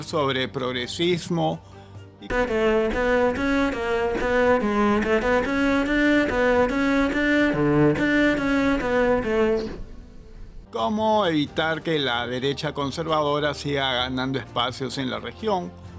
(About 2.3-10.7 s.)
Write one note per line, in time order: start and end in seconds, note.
2.30 2.48 B3
2.48 2.90 A3
2.94 3.35 B3
3.36 3.73 C#4
3.73 4.15 A#3
4.20 4.61 B3
4.61 5.03 G#3
5.03 5.22 A3
5.22 5.43 B3
5.45 5.86 C#4
5.86 6.28 D4
6.29 6.69 B3
6.69 7.11 C#4
7.12 7.53 D4
7.53 7.95 D3
7.98 8.37 D4
8.37 8.79 C#4
8.81 9.22 B3
9.23 9.65 A3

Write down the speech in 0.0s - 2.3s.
sobre progresismo y